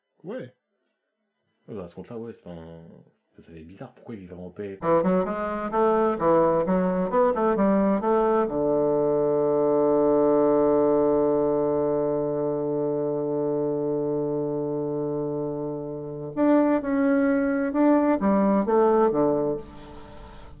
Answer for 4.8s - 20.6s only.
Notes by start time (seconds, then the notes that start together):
4.82 E3
5.03 F#3
5.24 G#3
5.71 A3
6.18 E3
6.66 F#3
7.10 B3
7.34 A3
7.56 G3
8.01 A3
8.47 D3
16.35 D4
16.81 C#4
17.72 D4
18.20 G3
18.65 A3
19.10 D3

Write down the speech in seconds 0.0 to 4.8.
Ouais. Ouais, bah, à ce compte-là, ouais, c'est ça fait bizarre. Pourquoi ils vivraient en paix?